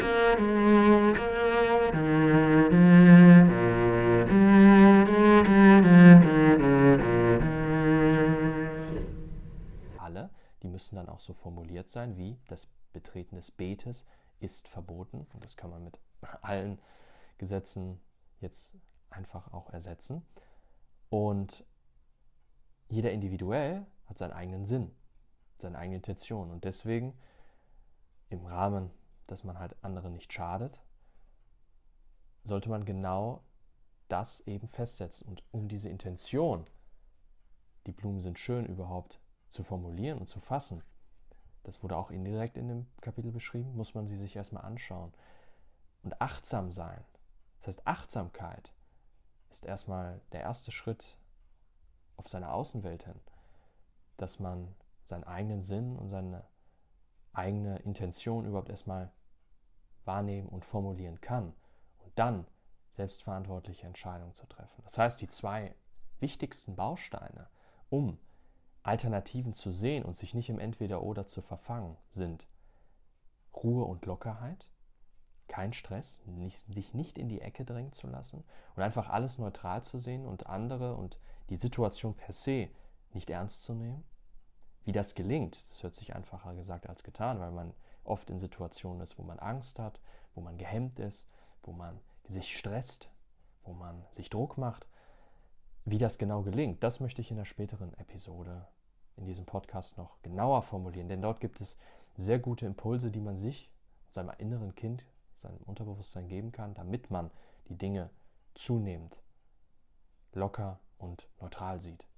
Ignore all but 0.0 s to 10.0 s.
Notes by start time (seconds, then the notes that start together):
0.00 A#3
0.37 G#3
1.16 A#3
1.93 D#3
2.70 F3
3.48 A#2
4.30 G3
5.06 G#3
5.46 G3
5.83 F3
6.23 D#3
6.59 C#3
7.01 A#2
7.40 D#3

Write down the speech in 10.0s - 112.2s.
alle. Die müssen dann auch so formuliert sein, wie das Betreten des Betes ist verboten. Und das kann man mit allen Gesetzen jetzt einfach auch ersetzen. Und jeder individuell hat seinen eigenen Sinn, seine eigene Intention. Und deswegen im Rahmen, dass man halt anderen nicht schadet, sollte man genau das eben festsetzen. Und um diese Intention, die Blumen sind schön überhaupt zu formulieren und zu fassen, das wurde auch indirekt in dem Kapitel beschrieben, muss man sie sich erstmal anschauen. Und achtsam sein. Das heißt, Achtsamkeit ist erstmal der erste Schritt auf seine Außenwelt hin dass man seinen eigenen Sinn und seine eigene Intention überhaupt erstmal wahrnehmen und formulieren kann und dann selbstverantwortliche Entscheidungen zu treffen. Das heißt, die zwei wichtigsten Bausteine, um Alternativen zu sehen und sich nicht im Entweder-Oder zu verfangen, sind Ruhe und Lockerheit, kein Stress, nicht, sich nicht in die Ecke drängen zu lassen und einfach alles neutral zu sehen und andere und die Situation per se nicht ernst zu nehmen wie das gelingt, das hört sich einfacher gesagt als getan, weil man oft in Situationen ist, wo man Angst hat, wo man gehemmt ist, wo man sich stresst, wo man sich Druck macht. Wie das genau gelingt, das möchte ich in der späteren Episode in diesem Podcast noch genauer formulieren, denn dort gibt es sehr gute Impulse, die man sich, seinem inneren Kind, seinem Unterbewusstsein geben kann, damit man die Dinge zunehmend locker und neutral sieht,